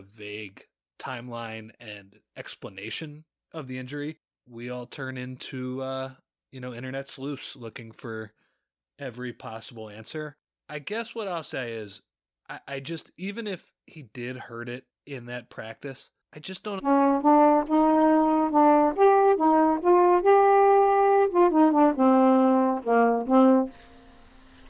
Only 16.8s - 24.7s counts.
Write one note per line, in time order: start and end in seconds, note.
16.80 17.21 C#4
17.21 17.64 D4
17.66 18.50 D#4
18.50 18.93 D4
18.95 19.36 G4
19.36 19.78 D#4
19.80 20.21 F4
20.21 21.29 G4
21.29 21.50 F4
21.50 21.71 D#4
21.71 21.93 D4
21.95 22.81 C4
22.83 23.26 A#3
23.26 23.69 C4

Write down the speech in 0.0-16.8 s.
vague timeline and explanation of the injury. We all turn into uh, you know, internet sleuths looking for every possible answer. I guess what I'll say is I, I just even if he did hurt it in that practice, I just don't